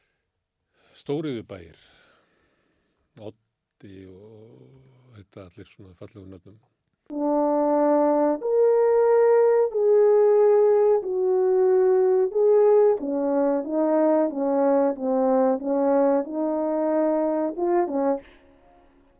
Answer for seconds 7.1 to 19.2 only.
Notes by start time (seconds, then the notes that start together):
7.10 D4
8.41 A#4
9.71 G#4
11.02 F#4
12.31 G#4
13.00 C#4
13.64 D#4
14.29 C#4
14.95 C4
15.59 C#4
16.24 D#4
17.56 F4
17.87 C#4